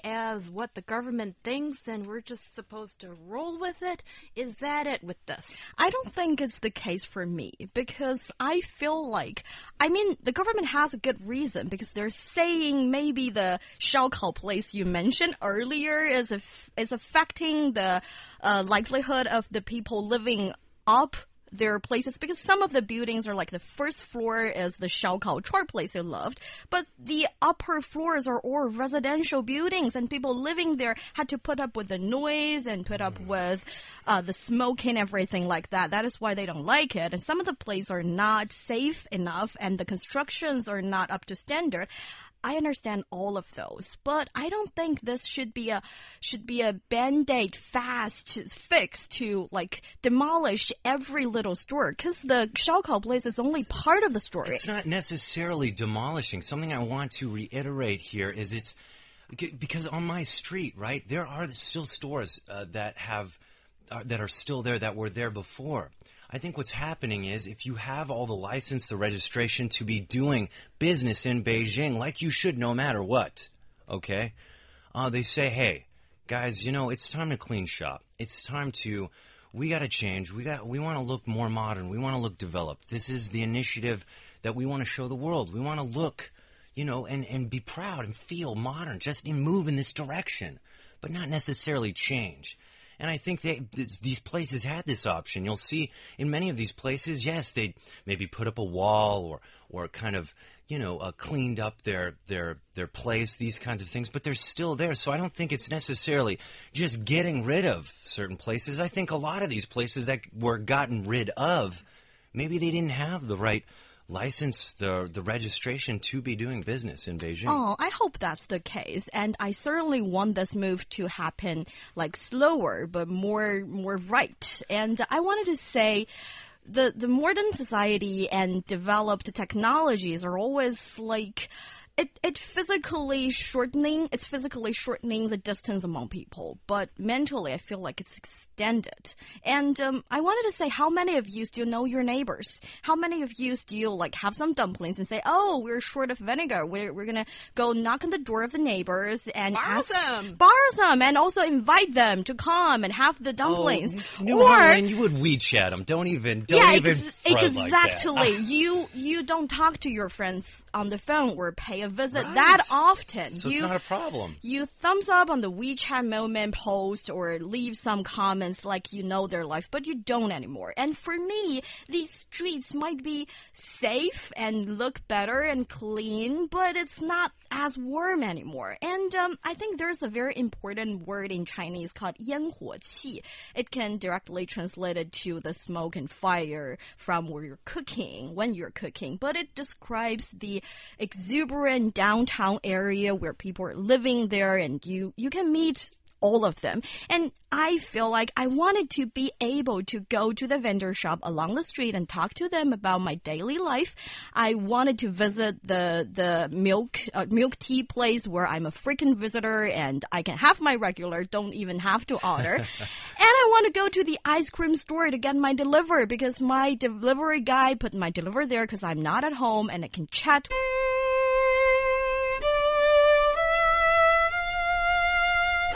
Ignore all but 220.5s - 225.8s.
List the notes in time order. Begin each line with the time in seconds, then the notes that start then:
220.50 C5
222.42 D5
223.36 E5
224.31 F5